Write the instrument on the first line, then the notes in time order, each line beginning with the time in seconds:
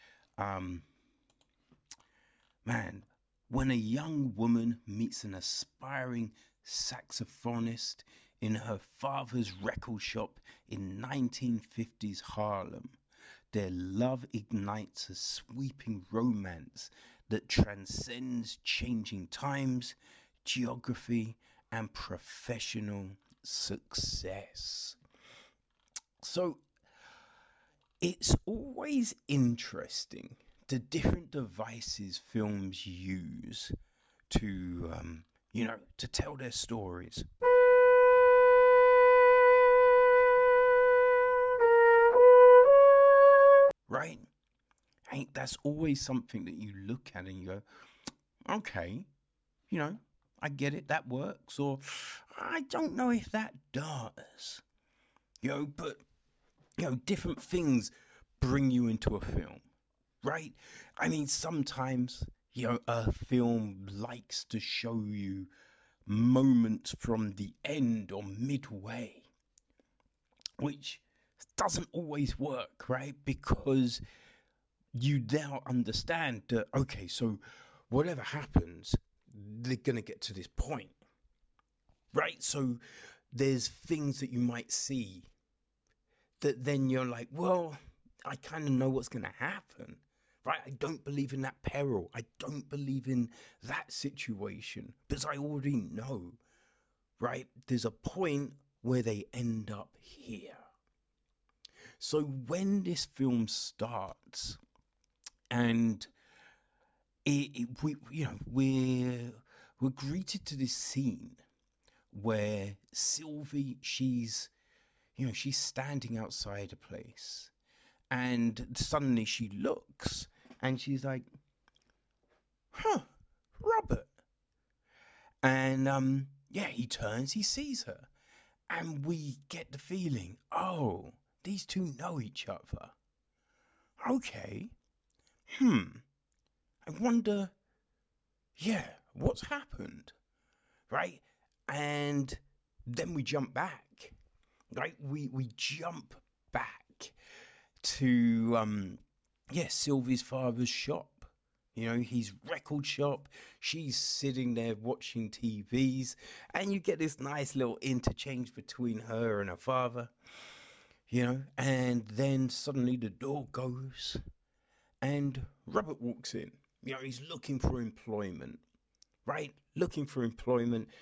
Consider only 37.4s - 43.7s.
horn
37.41 B4
41.59 A#4
42.13 B4
42.64 C#5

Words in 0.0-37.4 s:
Um, man, when a young woman meets an aspiring saxophonist in her father's record shop in 1950s Harlem, their love ignites a sweeping romance that transcends changing times, geography, and professional success. So it's always interesting the different devices films use to, um, you know, to tell their stories,